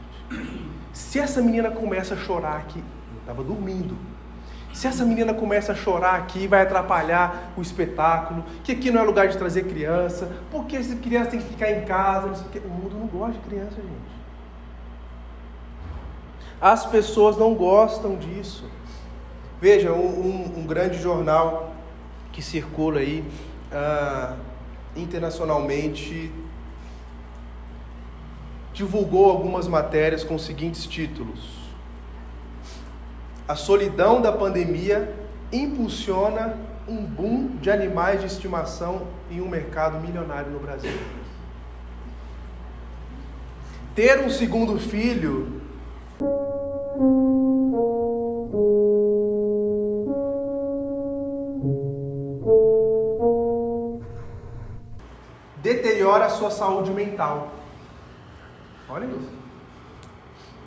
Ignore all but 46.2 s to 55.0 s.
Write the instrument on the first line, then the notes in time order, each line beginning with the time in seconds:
tuba
46.20 C#4
46.98 C4
47.72 A#3
48.52 G#3
50.06 C#4
51.62 C#3
52.45 A3
53.19 A#3